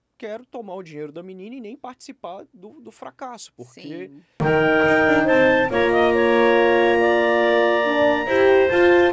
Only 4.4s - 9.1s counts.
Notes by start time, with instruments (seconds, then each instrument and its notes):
4.40 double bass D#3, horn D#4, clarinet A#4 G5
4.86 double bass D#4
5.07 double bass D4
5.24 double bass C4, clarinet C5 A5
5.70 double bass A#3, horn F4, clarinet C#5 A#5
5.92 clarinet D#5
6.14 clarinet C#5
7.00 clarinet D5
7.84 horn D4
8.26 double bass E4, horn G4, clarinet C5
8.69 horn F4, double bass F4, clarinet A5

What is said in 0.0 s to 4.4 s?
quero tomar o dinheiro da menina e nem participar do, do fracasso, porque Sim.